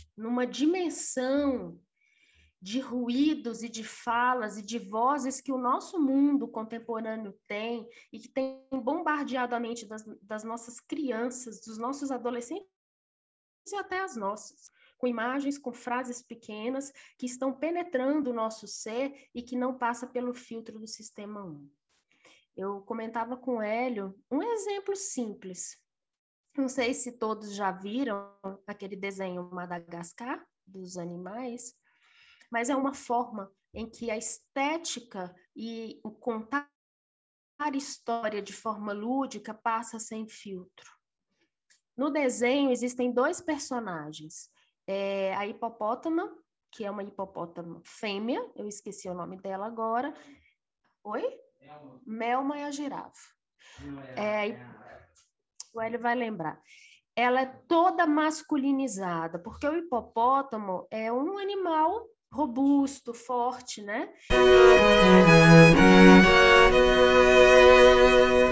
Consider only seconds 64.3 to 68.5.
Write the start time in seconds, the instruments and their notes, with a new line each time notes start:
64.30 cello B3, viola F#4, violin B4 D#5
64.52 cello A#3
64.78 cello G#3, viola G#4
65.01 cello F#3
65.24 cello E3, violin G#5
65.73 viola C#4, violin A#4 F#5
65.79 cello F#3
66.23 cello A#3, viola F#4, violin C#5
66.70 cello B3, violin B4 D#5